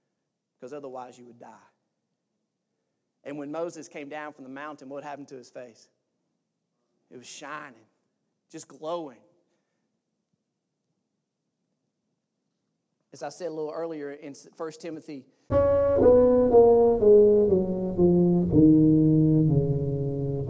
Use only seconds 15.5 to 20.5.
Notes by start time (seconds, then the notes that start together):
15.50 C#4
16.01 B3
16.50 A#3
17.00 G#3
17.49 F#3
17.97 F3
18.53 D#3
19.48 C#3